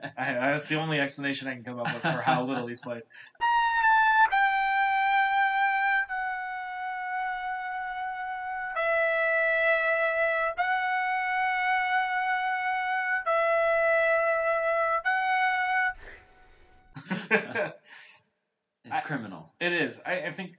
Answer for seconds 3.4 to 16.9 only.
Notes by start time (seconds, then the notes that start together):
3.40 A#5
3.82 A5
4.31 G5
6.07 F#5
8.74 E5
10.57 F#5
13.25 E5
15.04 F#5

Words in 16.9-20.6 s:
it's I- criminal. It is. I, I think.